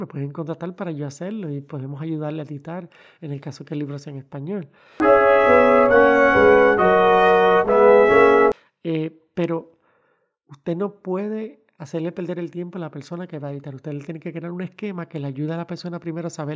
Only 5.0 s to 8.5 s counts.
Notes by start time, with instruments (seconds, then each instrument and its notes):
5.00 tuba C#4, trombone G#4, horn C#5, trumpet E5
5.46 tuba B3
5.89 tuba A#3, trombone C#4, trumpet F#5
6.33 tuba G#3, horn B4
6.77 tuba F#3, trombone F#4, horn A#4, trumpet D#5
7.64 tuba G#3, trombone B3, horn G#4, trumpet E5
8.07 tuba A#3, trombone C#4